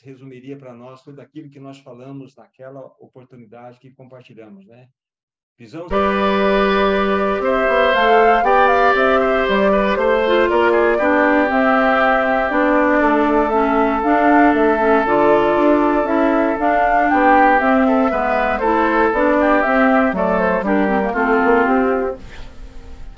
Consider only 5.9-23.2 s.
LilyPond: <<
  \new Staff \with { instrumentName = "flute" } { \time 4/4 \tempo 4 = 118 d''2. e''4 | f''4 g''8 f''8 e''4 d''4 | c''4 d''2 e''4~ | e''4 d''2 e''4 |
f''4 e''4 d''2 | e''4 f''4 g''4 e''4~ | e''4 c''4 d''4 e''4 | d''8 c''8 ais'4 a'4 g'4 | }
  \new Staff \with { instrumentName = "oboe" } { \time 4/4 b'2. c''4~ | c''4 d''4. c''4 b'8 | c''4 ais'8 gis'8 g'2~ | g'2 a'2~ |
a'1~ | a'2 g'4. a'8 | b'4 a'4. g'4. | a'4 g'4 f'2 | }
  \new Staff \with { instrumentName = "clarinet" } { \time 4/4 g'1 | a'4 g'2.~ | g'8 f'4. d'4 c'4~ | c'4 d'2 cis'4 |
d'4. cis'8 f'2 | e'4 d'2 c'4 | b4 e'4 d'4 c'4 | a4 d'8 c'16 ais16 c'2 | }
  \new Staff \with { instrumentName = "bassoon" } { \time 4/4 g2. c'8 b8 | a4 b4 c'4 g4 | a4 ais4 b4 c'4~ | c'4 b4 a2 |
d'4 a4 d4 d'4 | cis'4 d'4 b4 c'4 | gis4 a4 b4 c'4 | fis4 g4 a8 ais8 c'4 | }
>>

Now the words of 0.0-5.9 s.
resumiria para nós tudo aquilo que nós falamos naquela oportunidade que compartilhamos, né? Visão